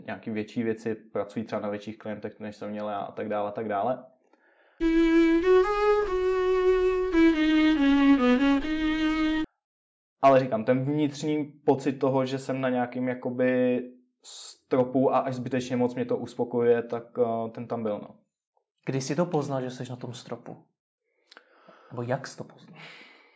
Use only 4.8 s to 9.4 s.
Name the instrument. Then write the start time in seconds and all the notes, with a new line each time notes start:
viola
4.80 E4
5.42 F#4
5.63 G#4
6.07 F#4
7.12 E4
7.33 D#4
7.76 C#4
8.18 B3
8.38 C#4
8.63 D#4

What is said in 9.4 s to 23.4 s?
Ale říkám, ten vnitřní pocit toho, že jsem na nějakým jakoby stropu a až zbytečně moc mě to uspokojuje, tak uh, ten tam byl. No. Kdy jsi to poznal, že jsi na tom stropu? Nebo jak jsi to poznal?